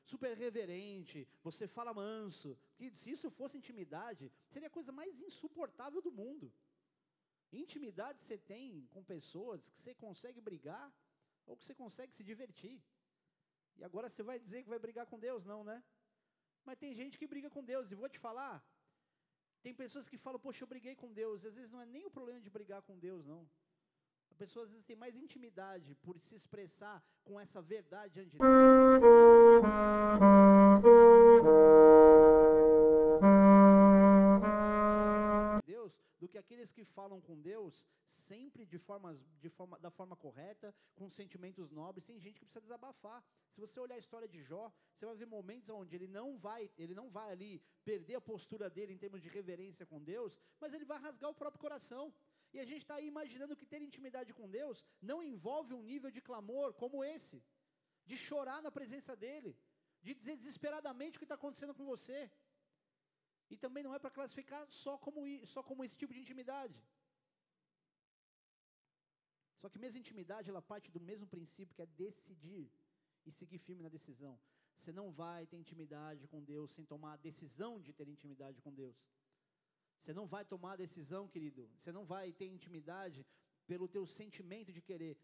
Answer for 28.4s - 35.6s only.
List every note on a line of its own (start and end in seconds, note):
28.40 29.00 C4
29.01 29.61 A#3
29.61 30.19 G#3
30.19 30.79 G3
30.82 31.41 A#3
31.41 33.20 D#3
33.20 34.40 G3
34.41 35.60 G#3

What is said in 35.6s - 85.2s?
Deus do que aqueles que falam com Deus sempre de, de forma, da forma correta, com sentimentos nobres. Tem gente que precisa desabafar. Se você olhar a história de Jó, você vai ver momentos onde ele não vai, ele não vai ali perder a postura dele em termos de reverência com Deus, mas ele vai rasgar o próprio coração. E a gente está aí imaginando que ter intimidade com Deus não envolve um nível de clamor como esse, de chorar na presença dele de dizer desesperadamente o que está acontecendo com você. E também não é para classificar só como, só como esse tipo de intimidade. Só que mesmo intimidade, ela parte do mesmo princípio que é decidir e seguir firme na decisão. Você não vai ter intimidade com Deus sem tomar a decisão de ter intimidade com Deus. Você não vai tomar a decisão, querido. Você não vai ter intimidade pelo teu sentimento de querer.